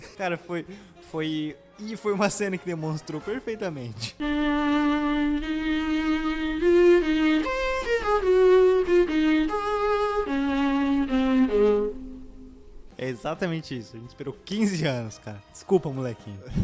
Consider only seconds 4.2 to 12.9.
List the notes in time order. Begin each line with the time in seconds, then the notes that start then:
4.20 D4
5.41 D#4
6.61 F4
7.01 D#4
7.44 C5
7.85 A#4
8.03 G#4
8.22 F#4
8.86 F4
9.07 D#4
9.48 G#4
10.26 C#4
11.08 C4
11.48 G#3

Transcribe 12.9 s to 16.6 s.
É exatamente isso. A gente esperou 15 anos, cara. Desculpa, molequinho.